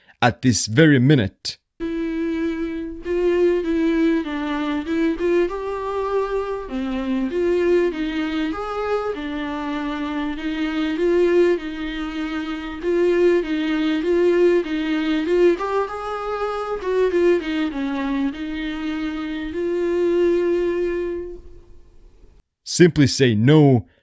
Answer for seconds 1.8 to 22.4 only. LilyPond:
\new Staff \with { instrumentName = "viola" } { \time 4/4 \tempo 4 = 98 e'2 f'4 e'4 | d'4 e'8 f'8 g'2 | c'4 f'4 dis'4 gis'4 | d'2 dis'4 f'4 |
dis'2 f'4 dis'4 | f'4 dis'4 f'8 g'8 gis'4~ | gis'8 fis'8 f'8 dis'8 cis'4 dis'4~ | dis'4 f'2. | }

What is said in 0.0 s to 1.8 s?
at this very minute.